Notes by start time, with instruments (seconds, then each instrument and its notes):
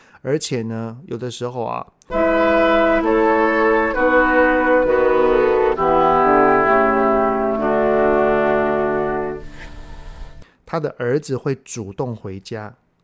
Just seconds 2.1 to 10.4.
2.10 bassoon G#3, clarinet E4, oboe B4, flute E5
3.01 bassoon A3, oboe A4, flute C#5
3.94 bassoon B3, clarinet D#4, oboe F#4, flute B4
4.84 bassoon D#3, oboe B3, clarinet F#4
5.30 flute A4
5.76 bassoon E3, clarinet B3, oboe E4, flute G4
6.23 bassoon D3
6.64 bassoon C#3, clarinet A3
7.56 bassoon D3, oboe D4, flute F#4